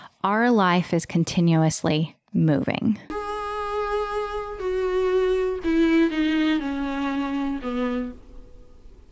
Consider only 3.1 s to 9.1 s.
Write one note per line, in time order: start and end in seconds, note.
3.10 4.59 G#4
4.59 5.59 F#4
5.64 6.10 E4
6.10 6.59 D#4
6.59 7.59 C#4
7.62 8.12 B3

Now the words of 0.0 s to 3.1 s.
Our life is continuously moving.